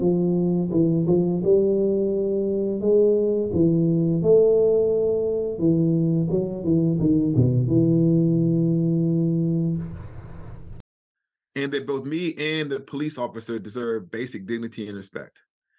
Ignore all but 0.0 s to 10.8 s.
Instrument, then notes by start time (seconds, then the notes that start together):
tuba
0.00 F3
0.71 E3
1.07 F3
1.44 G3
2.80 G#3
3.53 E3
4.22 A3
5.58 E3
6.30 F#3
6.64 E3
6.99 D#3
7.35 B2
7.67 E3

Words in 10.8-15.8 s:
And that both me and the police officer deserve basic dignity and respect.